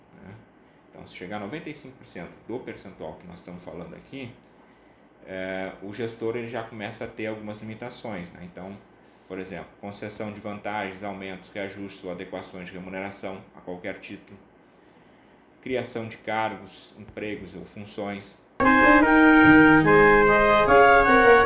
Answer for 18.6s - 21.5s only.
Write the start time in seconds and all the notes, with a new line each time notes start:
18.60 C4 D#4 C5 G#5
18.83 D4
19.01 D#4 A#4 G5
19.43 D#3
19.83 G#3 C5 G#5
20.27 G#4 D#5
20.66 C#4 C#5 F5
21.04 C4 A#4 F#5
21.24 A#3